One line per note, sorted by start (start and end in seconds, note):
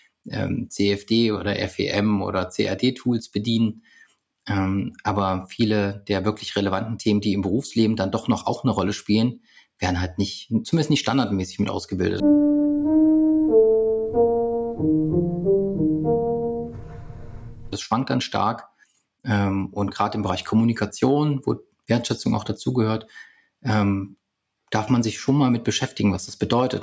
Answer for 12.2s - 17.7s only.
12.20 12.84 D4
12.84 13.48 D#4
13.48 14.12 A3
14.13 14.77 A#3
14.78 15.11 D#3
15.11 15.44 F3
15.44 15.75 G3
15.75 16.04 D#3
16.04 16.68 A#3